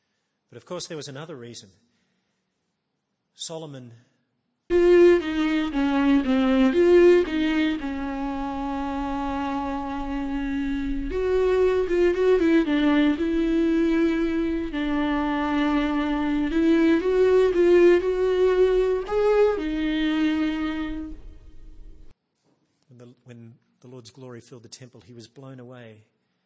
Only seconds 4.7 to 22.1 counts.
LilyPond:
\new Staff \with { instrumentName = "viola" } { \time 4/4 \tempo 4 = 117 f'4 dis'4 cis'4 c'4 | f'4 dis'4 cis'2~ | cis'1~ | cis'8 fis'4. f'8 fis'8 e'8 d'8~ |
d'8 e'2. d'8~ | d'2. e'4 | fis'4 f'4 fis'2 | gis'4 dis'2. | }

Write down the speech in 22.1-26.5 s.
when the, when the Lord's glory filled the temple, he was blown away